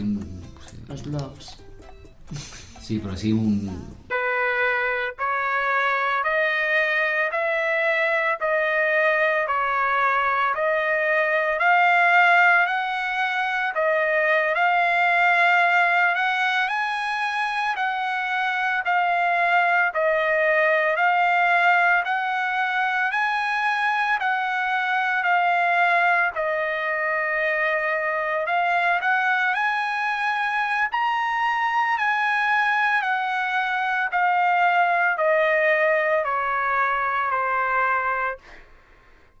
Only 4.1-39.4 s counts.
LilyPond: \new Staff \with { instrumentName = "trumpet" } { \time 4/4 \tempo 4 = 56 b'4 cis''4 dis''4 e''4 | dis''4 cis''4 dis''4 f''4 | fis''4 dis''8. f''4. fis''8 gis''16~ | gis''8. fis''4 f''4 dis''4 f''16~ |
f''8. fis''4 gis''4 fis''4 f''16~ | f''8. dis''2 f''8 fis''8 gis''16~ | gis''4 ais''4 gis''4 fis''4 | f''4 dis''4 cis''4 c''4 | }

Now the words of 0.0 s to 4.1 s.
un- sí. los blogs. Sí, pero así un.